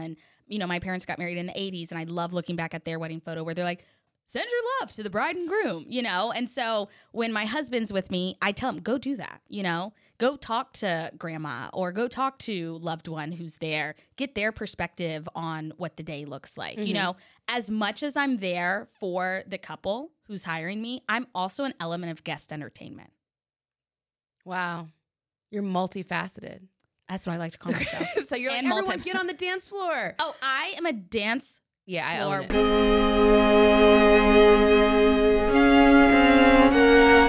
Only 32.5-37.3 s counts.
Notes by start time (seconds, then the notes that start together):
32.50 G#3 C4 G#4 D#5
35.48 C#4 F5
36.12 C4
36.70 A#3 A#4 F#5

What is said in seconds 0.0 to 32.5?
And, you know, my parents got married in the 80s and I love looking back at their wedding photo where they're like, send your love to the bride and groom, you know? And so when my husband's with me, I tell him, go do that, you know? Go talk to grandma or go talk to loved one who's there, get their perspective on what the day looks like. You know, as much as I'm there for the couple who's hiring me, I'm also an element of guest entertainment. wow. You're multifaceted. That's what I like to call myself. so you're like And everyone multi- get on the dance floor. oh, I am a dance Yeah, I floor own it.